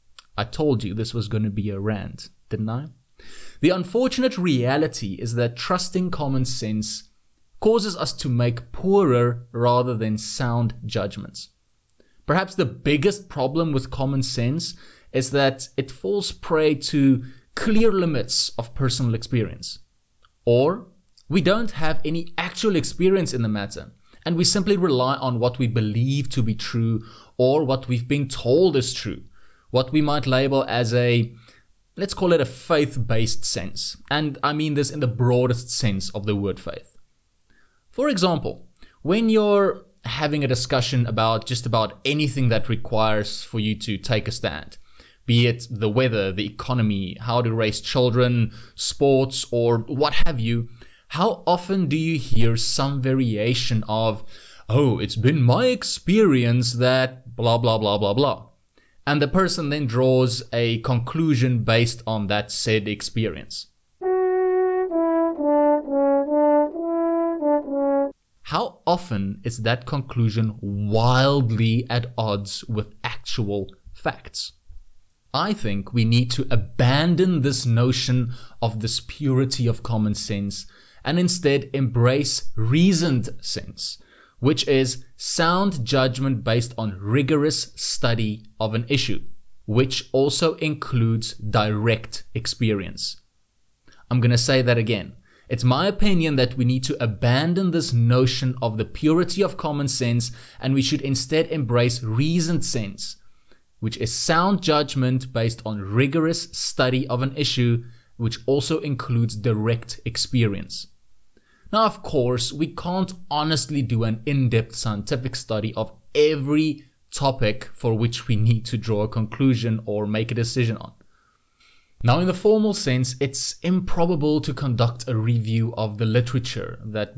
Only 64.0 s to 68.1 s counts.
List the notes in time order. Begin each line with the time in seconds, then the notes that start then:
64.01 F#4
64.89 E4
65.38 D4
65.85 C#4
66.25 D4
66.73 E4
67.39 D4
67.65 C#4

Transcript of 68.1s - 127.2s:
How often is that conclusion wildly at odds with actual facts? I think we need to abandon this notion of this purity of common sense and instead embrace reasoned sense, which is sound judgment based on rigorous study of an issue, which also includes direct experience. I'm going to say that again. It's my opinion that we need to abandon this notion of the purity of common sense and we should instead embrace reasoned sense, which is sound judgment based on rigorous study of an issue, which also includes direct experience. Now, of course, we can't honestly do an in-depth scientific study of every topic for which we need to draw a conclusion or make a decision on. Now, in the formal sense, it's improbable to conduct a review of the literature that